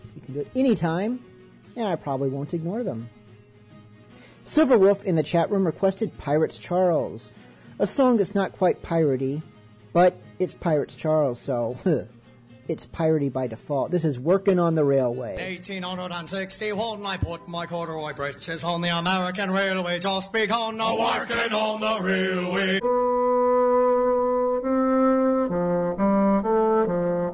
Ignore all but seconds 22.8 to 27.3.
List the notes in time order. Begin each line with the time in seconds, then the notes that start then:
22.80 B3
24.61 C4
25.49 F3
25.97 G3
26.42 A3
26.85 F3